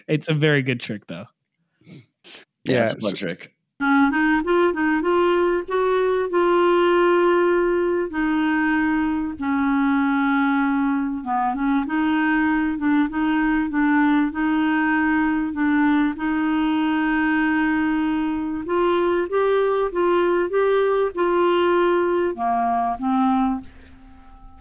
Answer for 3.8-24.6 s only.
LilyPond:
\new Staff \with { instrumentName = "clarinet" } { \time 4/4 \tempo 4 = 97 cis'8 dis'8 f'8 dis'8 f'4 fis'4 | f'2. dis'4~ | dis'4 cis'2. | b8 cis'8 dis'4. d'8 dis'4 |
d'4 dis'2 d'4 | dis'1 | f'4 g'4 f'4 g'4 | f'2 ais4 c'4 | }